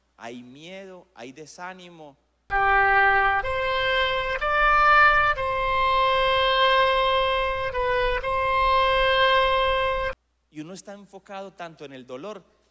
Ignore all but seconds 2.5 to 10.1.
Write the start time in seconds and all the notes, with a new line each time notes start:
2.50 G4
3.43 C5
4.40 D5
5.36 C5
7.73 B4
8.22 C5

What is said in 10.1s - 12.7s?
Y uno está enfocado tanto en el dolor